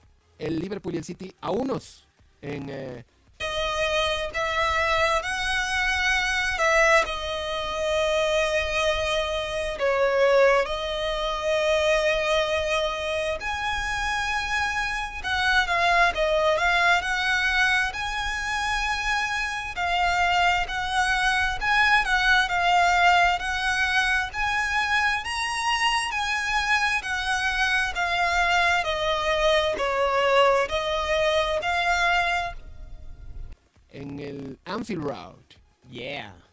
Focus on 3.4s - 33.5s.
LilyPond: \new Staff \with { instrumentName = "violin" } { \time 4/4 \tempo 4 = 66 dis''4 e''4 fis''4. e''8 | dis''2. cis''4 | dis''2. gis''4~ | gis''4 fis''8 f''8 dis''8 f''8 fis''4 |
gis''2 f''4 fis''4 | gis''8 fis''8 f''4 fis''4 gis''4 | ais''4 gis''4 fis''4 f''4 | dis''4 cis''4 dis''4 f''4 | }